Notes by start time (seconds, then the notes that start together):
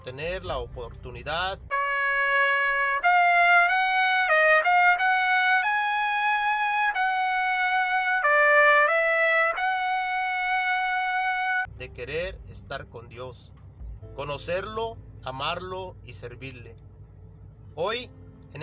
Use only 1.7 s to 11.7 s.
1.70 C#5
3.03 F5
3.68 F#5
4.28 D#5
4.64 F5
4.98 F#5
5.63 G#5
6.94 F#5
8.23 D5
8.87 E5
9.56 F#5